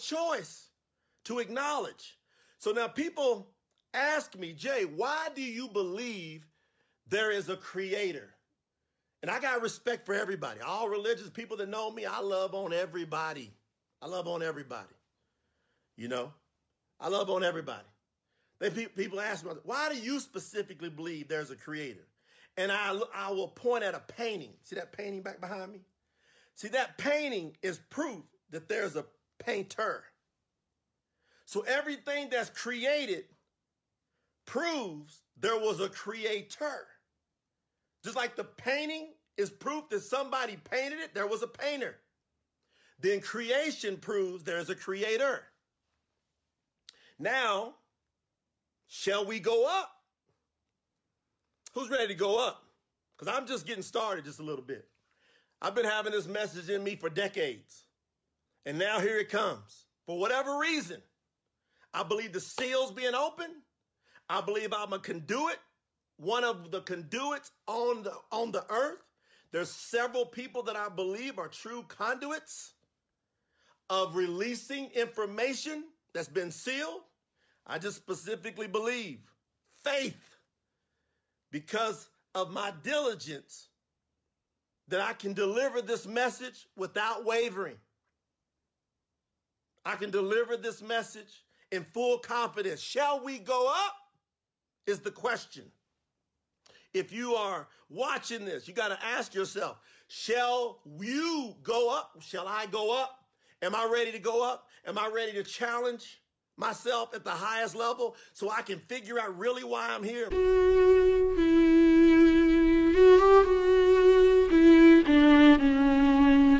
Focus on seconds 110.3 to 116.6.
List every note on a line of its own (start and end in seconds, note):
110.32 111.37 F#4
111.37 112.94 E4
112.94 113.18 F#4
113.18 113.43 G4
113.43 114.49 F#4
114.50 115.03 E4
115.06 115.59 D4
115.59 116.59 C#4